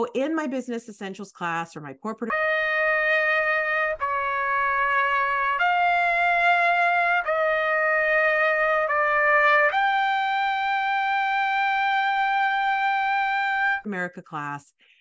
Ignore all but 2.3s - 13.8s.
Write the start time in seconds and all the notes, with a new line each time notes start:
2.30 D#5
4.00 C#5
5.59 F5
7.24 D#5
8.88 D5
9.71 G5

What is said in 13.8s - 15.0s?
America class,